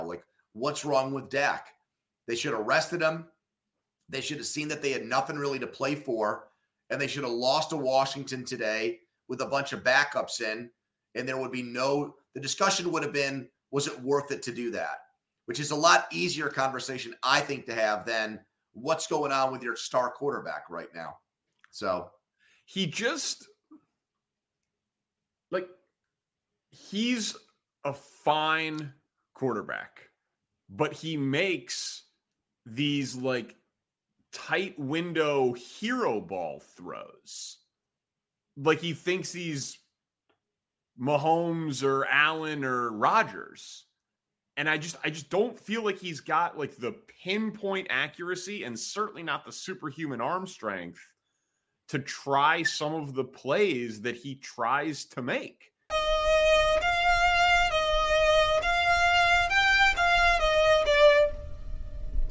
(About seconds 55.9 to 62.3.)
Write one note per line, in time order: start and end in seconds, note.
55.90 56.80 D#5
56.81 57.70 F5
57.70 58.60 D#5
58.62 59.49 F5
59.49 59.94 G5
59.96 60.39 F5
60.39 60.84 D#5
60.86 61.30 D5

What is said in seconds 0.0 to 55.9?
Like, what's wrong with Dak? They should have rested him. They should have seen that they had nothing really to play for, and they should have lost to Washington today with a bunch of backups in, and there would be no. The discussion would have been, was it worth it to do that? Which is a lot easier conversation, I think, to have than what's going on with your star quarterback right now. So he just like he's a fine quarterback, but he makes these like tight window hero ball throws. Like he thinks he's Mahomes or Allen or Rodgers and I just I just don't feel like he's got like the pinpoint accuracy and certainly not the superhuman arm strength to try some of the plays that he tries to make.